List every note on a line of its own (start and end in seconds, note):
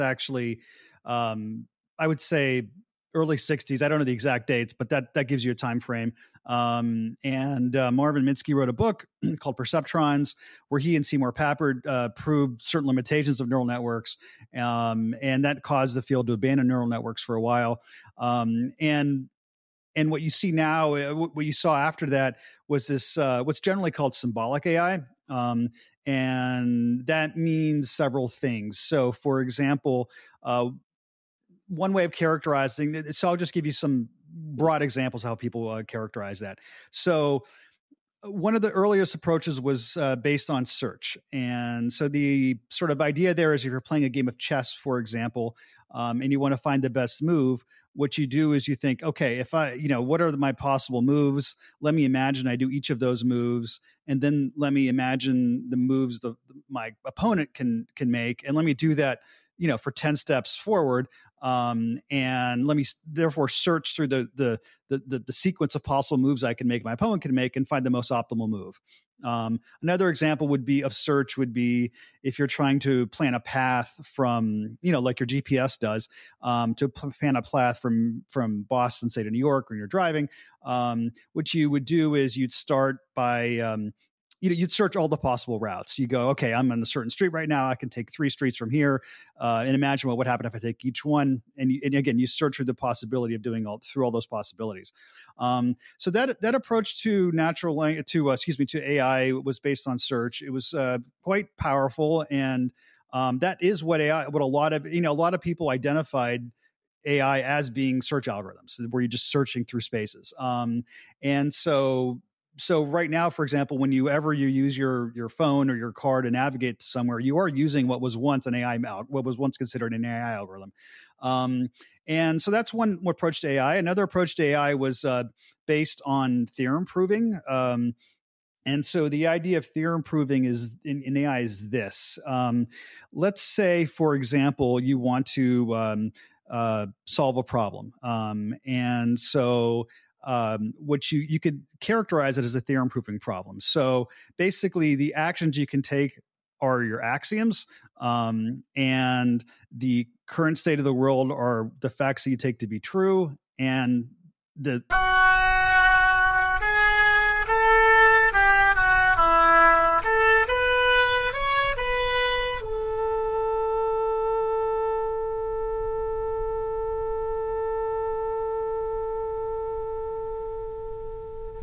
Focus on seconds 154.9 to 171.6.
154.90 156.60 F#4
156.60 157.46 G#4
157.47 158.32 A4
158.32 158.75 G4
158.75 159.16 F#4
159.16 160.02 E4
160.04 160.46 A4
160.48 161.33 B4
161.33 161.76 C#5
161.76 162.61 B4
162.61 171.61 A4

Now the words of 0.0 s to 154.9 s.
actually um, I would say early 60s. I don't know the exact dates, but that that gives you a time frame. Um, and uh, Marvin Minsky wrote a book called Perceptrons, where he and Seymour Papert uh, proved certain limitations of neural networks, um, and that caused the field to abandon neural networks for a while. Um, and and what you see now, uh, what you saw after that was this uh, what's generally called symbolic AI. Um, and that means several things. So, for example, uh, one way of characterizing so i'll just give you some broad examples how people uh, characterize that so one of the earliest approaches was uh, based on search. And so the sort of idea there is if you're playing a game of chess for example um, and you want to find the best move what you do is you think okay if i you know what are my possible moves? Let me imagine i do each of those moves and then let me imagine the moves the, my opponent can can make and let me do that you know for 10 steps forward um, and let me therefore search through the, the, the the sequence of possible moves I can make, my opponent can make, and find the most optimal move. Um, another example would be of search would be if you're trying to plan a path from you know like your GPS does um, to plan a path from from Boston say to New York when you're driving. Um, what you would do is you'd start by um, you know you'd search all the possible routes. You go okay i'm on a certain street right now. I can take three streets from here uh, and imagine what would happen if i take each one. And, you, and again you search through the possibility of doing all through all those possibilities. Um, so that that approach to natural language to uh, excuse me to ai was based on search. It was uh, quite powerful. And um, that is what ai what a lot of you know a lot of people identified AI as being search algorithms, where you're just searching through spaces. Um, and so so right now for example when you ever you use your your phone or your car to navigate to somewhere you are using what was once an ai what was once considered an ai algorithm. Um, and so that's one approach to ai another approach to ai was uh, based on theorem proving. Um, and so the idea of theorem proving is in, in AI is this. Um, let's say, for example, you want to um, uh, solve a problem, um, and so um, which you you could characterize it as a theorem proving problem. So basically, the actions you can take are your axioms, um, and the current state of the world are the facts that you take to be true, and the,